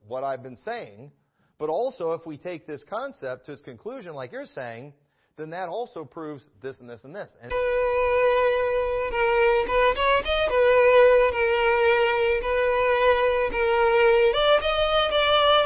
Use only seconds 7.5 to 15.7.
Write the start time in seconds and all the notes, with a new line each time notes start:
7.50 B4
9.11 A#4
9.67 B4
9.95 C#5
10.24 D#5
10.49 B4
11.31 A#4
12.41 B4
13.51 A#4
14.33 D5
14.61 D#5
15.11 D5